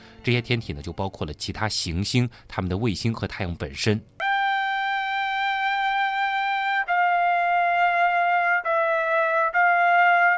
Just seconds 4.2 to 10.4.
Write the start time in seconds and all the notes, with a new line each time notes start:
4.20 G5
6.87 F5
8.64 E5
9.53 F5